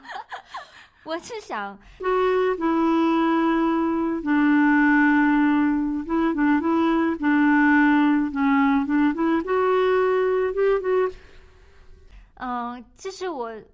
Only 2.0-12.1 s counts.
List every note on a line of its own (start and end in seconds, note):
2.00 2.56 F#4
2.57 4.22 E4
4.22 6.04 D4
6.06 6.34 E4
6.34 6.60 D4
6.60 7.16 E4
7.19 8.31 D4
8.31 8.85 C#4
8.85 9.13 D4
9.14 9.42 E4
9.44 10.53 F#4
10.53 10.80 G4
10.80 11.08 F#4